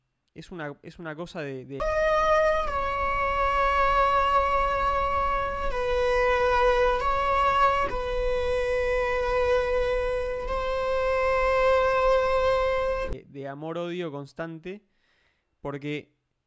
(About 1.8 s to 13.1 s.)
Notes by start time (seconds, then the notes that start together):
1.80 D#5
2.67 C#5
5.71 B4
7.00 C#5
7.89 B4
10.47 C5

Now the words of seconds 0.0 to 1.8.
es una, es una cosa de,